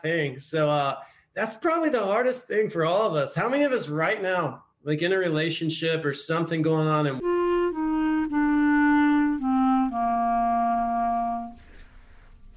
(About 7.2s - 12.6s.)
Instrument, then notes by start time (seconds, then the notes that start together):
clarinet
7.20 F4
7.71 D#4
8.29 D4
9.38 C4
9.89 A#3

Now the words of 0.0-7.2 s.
thing. So uh, that's probably the hardest thing for all of us. How many of us right now, like in a relationship or something going on in